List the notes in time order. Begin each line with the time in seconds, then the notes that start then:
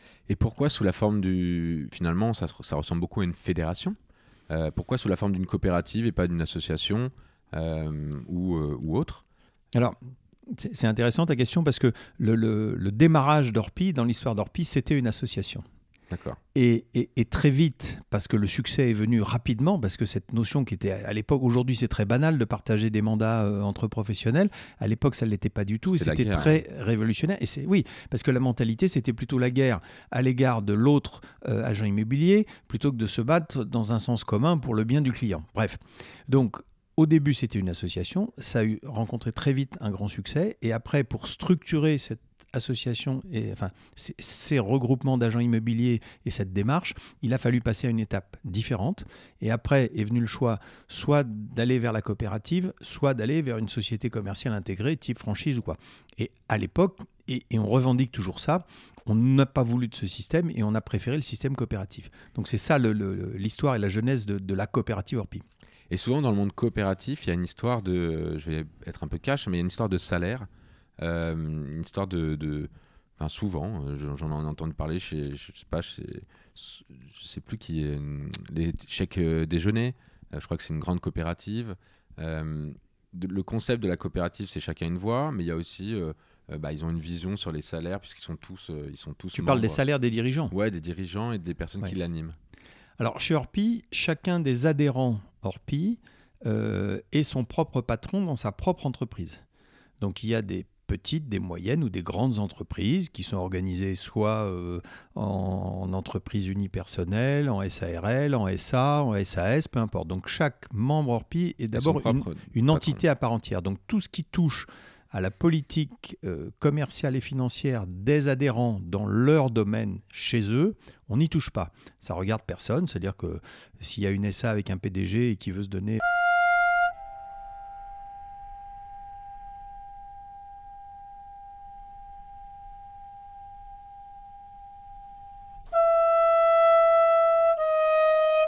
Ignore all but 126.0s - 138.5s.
126.00 F5
126.90 G5
135.72 E5
137.56 D#5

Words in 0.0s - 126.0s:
Et pourquoi sous la forme du... Finalement, ça, ressemble beaucoup à une fédération. Euh, pourquoi sous la forme d'une coopérative et pas d'une association euh, ou, ou autre? Alors, c'est intéressant ta question parce que le, démarrage d'Orpi, dans l'histoire d'Orpi, c'était une association. D'accord. Et, très vite, parce que le succès est venu rapidement, parce que cette notion qui était à l'époque, aujourd'hui c'est très banal de partager des mandats euh, entre professionnels, à l'époque ça ne l'était pas du tout, et c'était très révolutionnaire. Et c'est oui, parce que la mentalité c'était plutôt la guerre à l'égard de l'autre euh, agent immobilier, plutôt que de se battre dans un sens commun pour le bien du client. Bref, donc au début, c'était une association. Ça a eu, rencontré très vite un grand succès. Et après, pour structurer cette association et enfin ces regroupements d'agents immobiliers et cette démarche, il a fallu passer à une étape différente. Et après est venu le choix soit d'aller vers la coopérative, soit d'aller vers une société commerciale intégrée, type franchise ou quoi. Et à l'époque, et, on revendique toujours ça, on n'a pas voulu de ce système et on a préféré le système coopératif. Donc c'est ça l'histoire et la genèse de, de la coopérative Orpi. Et souvent, dans le monde coopératif, il y a une histoire de. Je vais être un peu cash, mais il y a une histoire de salaire. Euh, une histoire de. enfin, souvent, euh, j'en ai entendu parler chez. Je sais pas, chez, je sais plus qui est. Les chèques euh, déjeuner. je crois que c'est une grande coopérative. le concept de la coopérative, c'est chacun une voix, mais il y a aussi. bah, ils ont une vision sur les salaires puisqu'ils sont tous, ils sont tous. Tu parles des salaires des dirigeants. Ouais, des dirigeants et des personnes qui l'animent. Alors chez Orpi, chacun des adhérents Orpi euh, est son propre patron dans sa propre entreprise. Donc il y a des petites, des moyennes ou des grandes entreprises qui sont organisées soit euh, en, entreprise unipersonnelle, en SARL, en SA, en SAS, peu importe. Donc chaque membre Orpi est d'abord une, entité à part entière. Donc tout ce qui touche à la politique euh, commerciale et financière des adhérents dans leur domaine chez eux, on n'y touche pas. Ça regarde personne, c'est-à-dire que s'il y a une SA avec un PDG et qui veut se donner